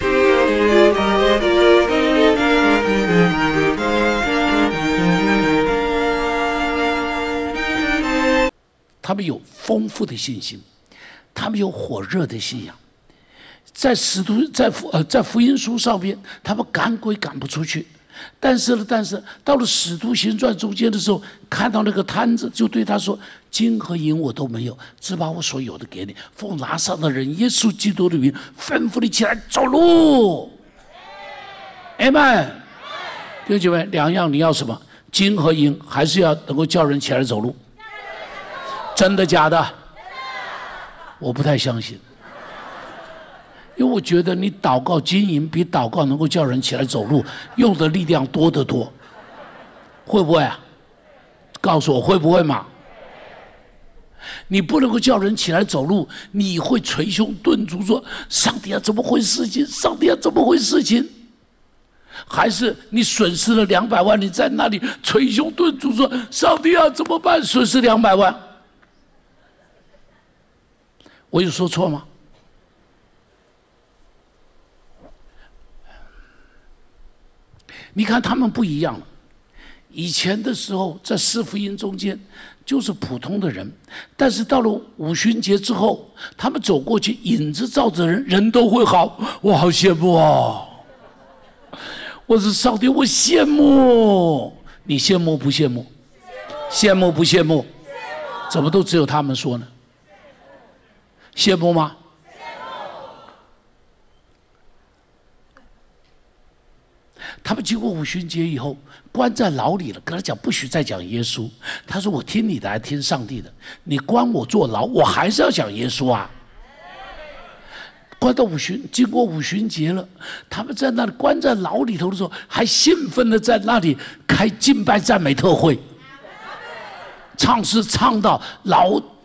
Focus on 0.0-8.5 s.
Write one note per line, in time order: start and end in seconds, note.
0.00 0.25 C4
0.00 0.70 D#4
0.00 0.46 G4
0.00 0.67 C5
0.25 0.47 A#3
0.46 0.95 G#3
0.46 0.93 G#4
0.67 0.90 F4
0.67 0.91 D5
0.90 1.37 G4
0.90 1.41 D#5
0.96 1.20 G3
0.96 1.18 A#4
1.18 1.42 G#3
1.18 1.40 C5
1.40 1.89 A#3
1.40 1.87 F4
1.40 2.11 A#4
1.40 1.88 D5
1.87 2.36 C4
1.87 2.34 D#4
1.87 2.35 D#5
2.14 2.38 A4
2.34 2.61 A#3
2.34 2.80 D4
2.34 3.06 A#4
2.34 2.82 F5
2.61 2.85 G#3
2.80 3.07 G3
2.80 4.21 D#4
2.80 3.76 G5
3.06 3.31 F3
3.06 3.30 G#4
3.31 3.76 D#3
3.31 3.53 A#4
3.53 3.77 G4
3.76 4.23 G#3
3.76 4.25 C5
3.76 4.70 F5
4.24 4.47 A#3
4.24 4.72 D4
4.24 8.03 A#4
4.50 4.73 G#3
4.70 4.97 D#3
4.70 5.67 D#4
4.70 5.64 G5
4.97 5.18 F3
5.18 5.42 G3
5.42 5.66 D#3
5.66 7.54 A#3
5.66 7.53 D4
5.66 7.54 F5
7.53 8.48 D#4
7.53 7.78 D#4
7.53 8.02 G5
7.80 8.01 D4
8.01 8.49 C4
8.01 8.49 C5
8.01 8.49 A5